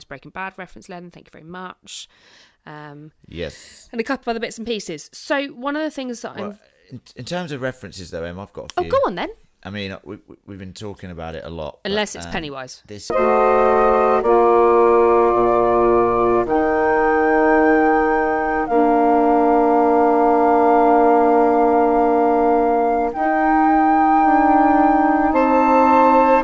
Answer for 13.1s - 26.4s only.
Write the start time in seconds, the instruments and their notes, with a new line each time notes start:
13.10 saxophone F#4 C5, flute D#5
13.16 bassoon A3
14.22 bassoon A#3, saxophone F4 A#4, flute D5
15.33 bassoon A#2
16.45 bassoon D#3, saxophone D#4, flute G5
18.66 bassoon A#3, saxophone D4, flute F5
23.12 saxophone D#4, bassoon D#4, flute G5
24.25 bassoon D4
25.32 bassoon C4, saxophone C5, flute A5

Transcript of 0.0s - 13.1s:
Breaking Bad reference, Len. Thank you very much. Um, Yes. and a couple of other bits and pieces. So, one of the things that Well, I'm. in, in terms of references, though, Em, I've got a Oh, go on then. I mean, we, we- we've been talking about it a lot. but, Unless it's um, Pennywise. This